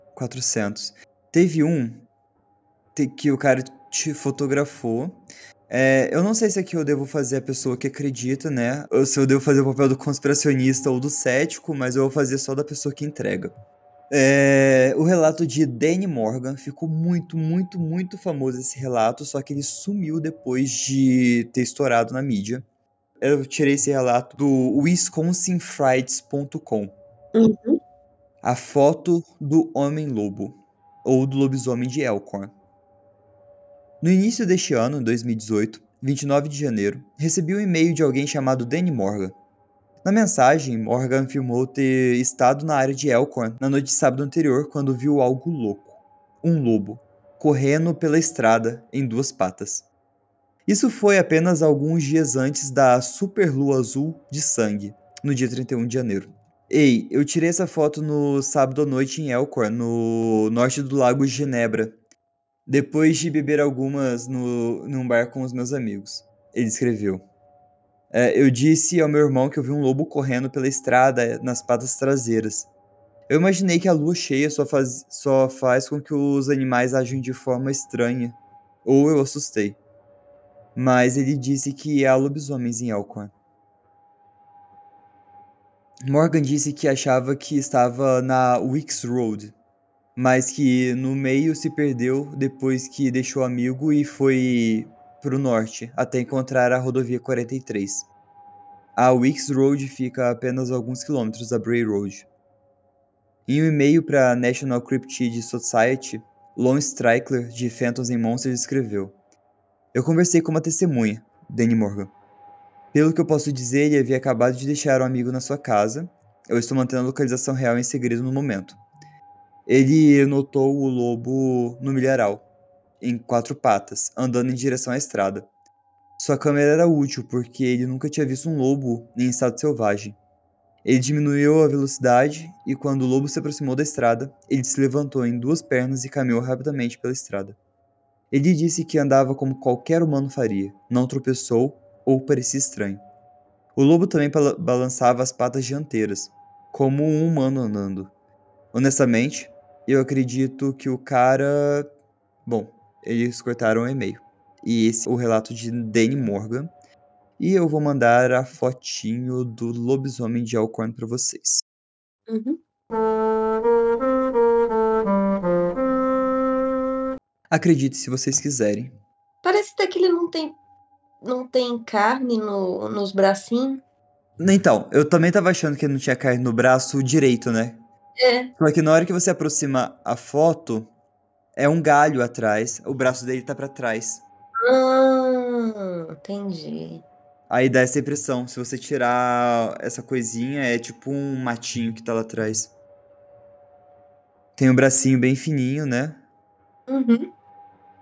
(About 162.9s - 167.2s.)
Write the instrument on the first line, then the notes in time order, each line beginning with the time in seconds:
bassoon
162.90 A3
163.61 A#3
163.98 C4
164.32 A#3
164.68 A3
165.03 G3
165.41 F3
165.73 C4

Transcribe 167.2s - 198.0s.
Acredite se vocês quiserem. Parece até que ele não tem, não tem carne no, nos bracinhos. Então, eu também tava achando que ele não tinha carne no braço direito, né? É. Só que na hora que você aproxima a foto, é um galho atrás, o braço dele tá para trás. Ah, entendi. Aí dá essa impressão. Se você tirar essa coisinha, é tipo um matinho que tá lá atrás. Tem um bracinho bem fininho, né? Uhum.